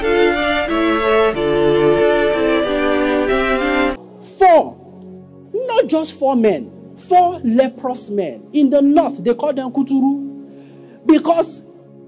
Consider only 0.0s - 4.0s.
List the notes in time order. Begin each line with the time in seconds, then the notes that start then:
0.00 D4 F4 A4 F5
0.34 D4 D5
0.67 A3 E4 C#5 E5
1.03 A4
1.32 D3 F4 A4 D5
1.99 D4
2.33 C4 E4
2.62 B3 D4 G4
3.28 C4 E5
3.58 D4 F5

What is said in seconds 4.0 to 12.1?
Four. Not just four men, four leprous men. In the north, they call them Kuturu because